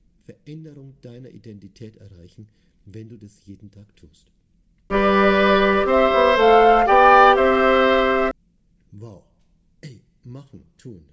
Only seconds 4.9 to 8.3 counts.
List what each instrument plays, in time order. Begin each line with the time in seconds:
4.90 bassoon G3, clarinet G4, oboe B4, flute D5
5.85 bassoon C4, oboe C5, flute E5
6.14 bassoon B3
6.36 bassoon A3, clarinet A4, flute F5
6.85 bassoon B3, clarinet G4, oboe D5, flute G5
7.35 bassoon C4, oboe C5, flute E5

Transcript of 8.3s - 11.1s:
Wow. Ey, machen, tun.